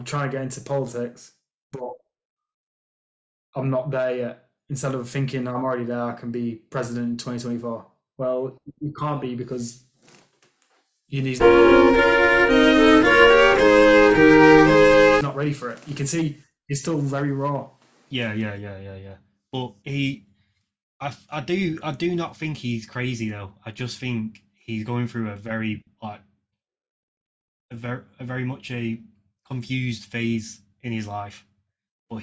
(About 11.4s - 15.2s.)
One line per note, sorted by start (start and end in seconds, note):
11.40 11.67 A#3
11.40 11.94 C#4
11.40 11.93 F4
11.40 12.49 A#4
11.68 11.95 C4
11.95 12.47 C#4
11.95 12.48 F4
11.95 12.76 A#4
12.47 13.02 C4
12.47 13.02 D#4
12.47 13.04 D#5
12.76 13.03 A4
13.02 13.57 A#3
13.02 13.29 F4
13.02 13.57 A#4
13.02 13.56 C#5
13.29 13.56 G4
13.56 14.13 G#3
13.56 15.21 D#4
13.56 14.13 G#4
13.56 14.11 C5
14.14 14.67 D#3
14.14 14.69 G4
14.14 14.65 A#4
14.65 15.21 G#3
14.65 15.21 G#4
14.65 15.20 C5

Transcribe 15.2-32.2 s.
not ready for it. You can see he's still very raw. Yeah, yeah, yeah, yeah, yeah. But he, I, I do, I do not think he's crazy though. I just think he's going through a very like, a very, a very much a confused phase in his life. But